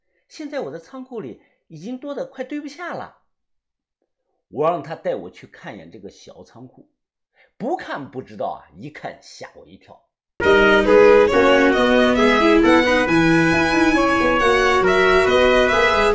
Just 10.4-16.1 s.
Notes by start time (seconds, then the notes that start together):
10.40 G3 D#4 A#4 D#5
10.85 G#3 G#4 B4
11.27 A#3 C#4 F#4 C#5
11.72 B3 D#5
12.15 G#3 G#4 E5
12.40 E4
12.62 B3 A4 F#5
12.85 D#4 B4
13.06 E3 E4 G#5
13.51 E4
13.73 D#4
13.94 C#4 C#5
14.20 B3
14.38 A#3 F#4 F#5
14.81 F#3 A#4 E5
15.25 B3 B4 D#5
15.68 A#3 G#4 E5
15.92 G#3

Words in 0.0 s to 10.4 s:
现在我的仓库里……”已经多的快堆不下了。我让他带我去看一眼这个小仓库，不看不知道啊，一看吓我一跳。